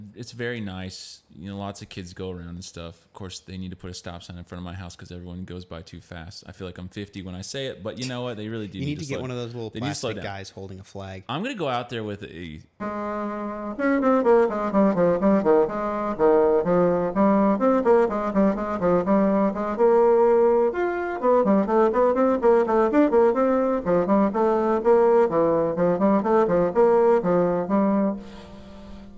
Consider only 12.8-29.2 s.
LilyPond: \new Staff \with { instrumentName = "bassoon" } { \time 4/4 \tempo 4 = 125 gis2 cis'8 c'8 ais8 gis8 | g8 f8 g8 dis8 gis4 dis4 | f4 g4 c'8 ais8 gis8 g8 | gis8 f8 g4 gis8 ais4.~ |
ais8 f'4 b8 g8 a8 b8 c'8 | ais8 a8 d'8 ais8 c'4 f8 g8 | a4 ais4 e4 f8 g8 | a8 f8 ais4 f4 g4 | }